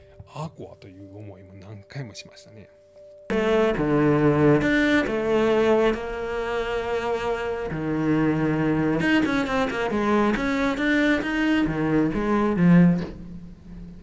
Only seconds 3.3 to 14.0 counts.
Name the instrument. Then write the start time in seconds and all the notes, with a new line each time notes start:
cello
3.30 A3
3.77 D3
4.61 D4
5.06 A3
5.94 A#3
7.70 D#3
9.00 D#4
9.25 C#4
9.46 C4
9.70 A#3
9.90 G#3
10.36 C#4
10.77 D4
11.22 D#4
11.66 D#3
12.14 G#3
12.56 F3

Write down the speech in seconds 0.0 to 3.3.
ああこわという思いも何回もしましたね。